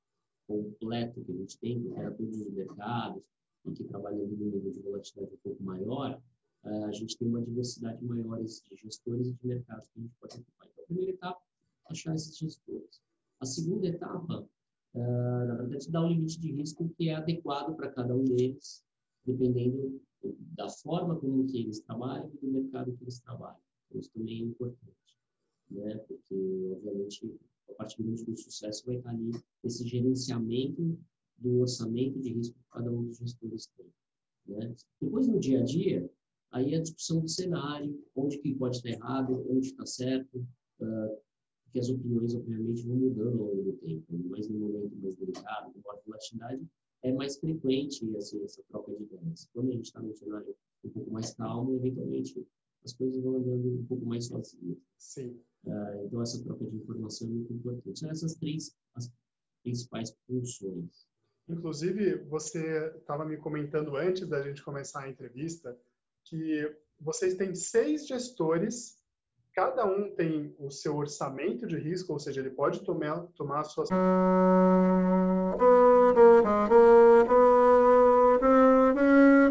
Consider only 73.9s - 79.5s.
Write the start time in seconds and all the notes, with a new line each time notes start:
73.90 F#3
75.58 B3
76.15 A#3
76.43 G#3
76.68 A#3
77.27 B3
78.40 C4
78.94 C#4